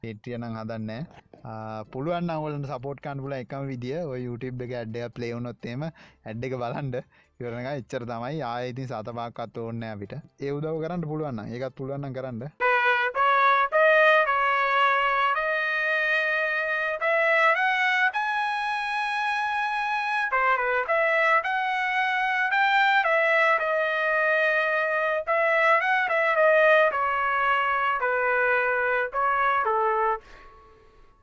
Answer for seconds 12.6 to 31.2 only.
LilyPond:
\new Staff \with { instrumentName = "trumpet" } { \time 4/4 \tempo 4 = 109 b'4 cis''4 dis''4 cis''4~ | cis''4 dis''2. | e''4 fis''4 gis''2~ | gis''2 c''8 b'8 e''4 |
fis''2 g''4 e''4 | dis''2. e''4 | fis''8 e''8 dis''4 cis''2 | b'2 cis''4 a'4 | }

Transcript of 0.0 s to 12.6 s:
පේටියන හදන්න පුළුවන් අවලට සපෝට්කාන් පුල එකම විදිිය ඔය YouTube එක ඇඩ්ඩ පලේවුනොත්තේම ඇඩ් එක බලන්ඩ ඉවරනක එච්චර තමයි. ආයඉතින් සතපාකත් ඕන්න අපිට. ඒ උදව කරන්න පුළුවන්න ඒකත් පුළුවන්න කරන්න.